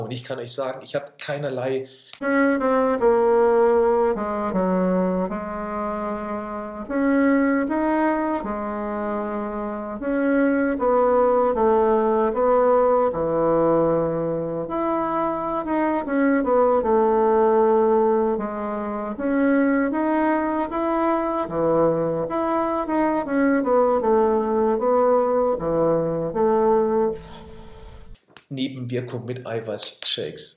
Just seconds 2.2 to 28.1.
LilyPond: \new Staff \with { instrumentName = "bassoon" } { \time 4/4 \tempo 4 = 77 cis'8 c'8 ais4. gis8 fis4 | gis2 cis'4 dis'4 | gis2 cis'4 b4 | a4 b4 e2 |
e'4~ e'16 dis'8 cis'8 b8 a4~ a16~ | a8. gis4 cis'4 dis'4 e'16~ | e'8. e4 e'8. dis'8 cis'8 b8 | a4 b4 e4 a4 | }